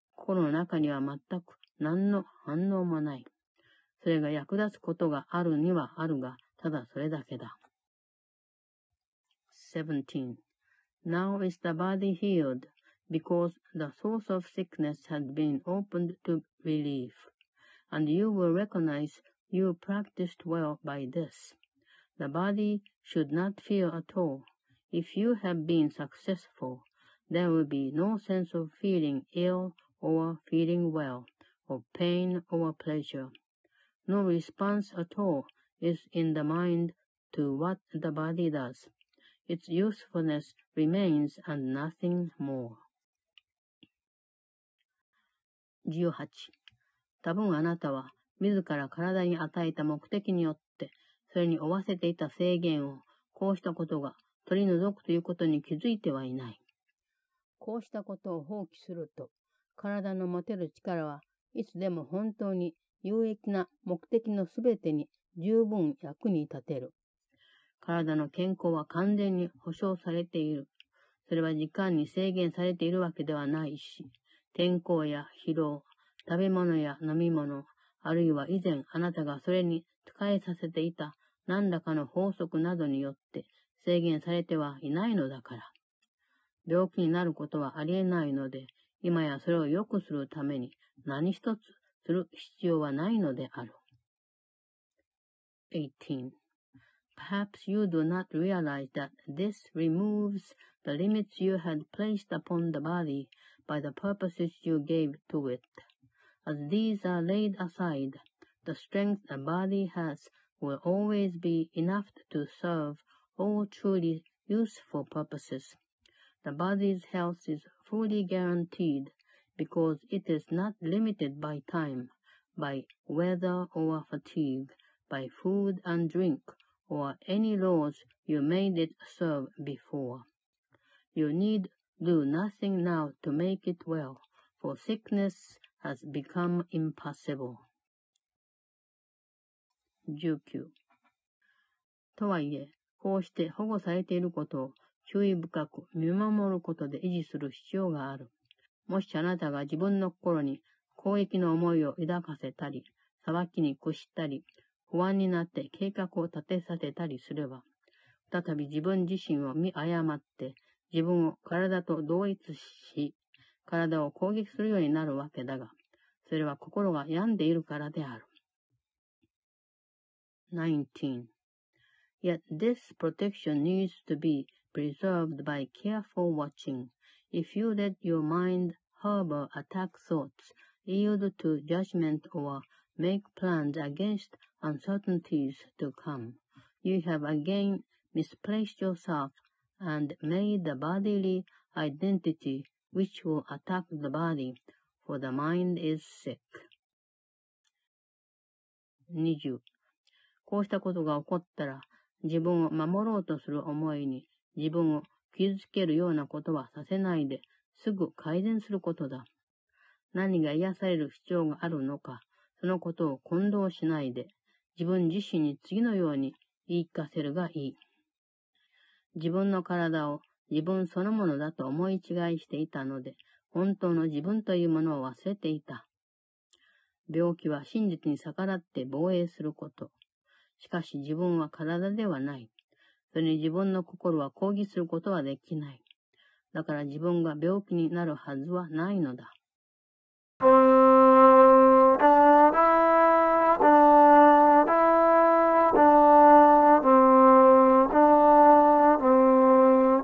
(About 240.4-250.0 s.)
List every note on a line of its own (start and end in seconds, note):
240.40 241.99 C4
241.99 242.52 D4
242.52 243.59 E4
243.61 244.67 D4
244.67 245.74 E4
245.75 246.81 D4
246.81 247.89 C4
247.91 248.98 D4
248.98 250.03 C4